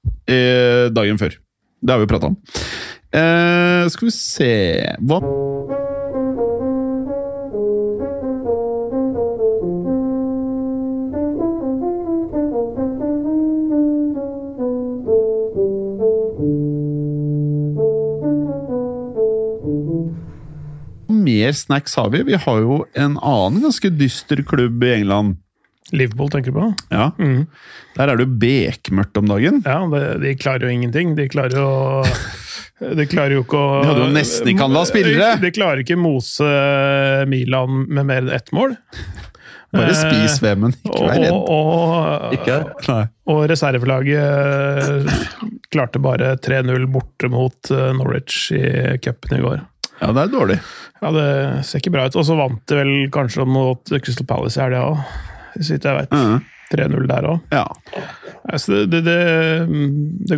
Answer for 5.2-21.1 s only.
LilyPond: \new Staff \with { instrumentName = "tuba" } { \time 4/4 \tempo 4 = 129 cis4 cis'4 c'8 ais8 c'4 | cis'4 gis4 cis'8 c'8 ais4 | c'8 ais8 a8 f8 c'2~ | c'8. d'8 e'8 c'8 f'8 e'8 d'8 ais16~ |
ais16 c'8 d'8 dis'4 d'4 cis'8.~ | cis'16 b4 a4 g4 a8. | d2. a4 | d'8 cis'8 b4 a4 d8 e8 | }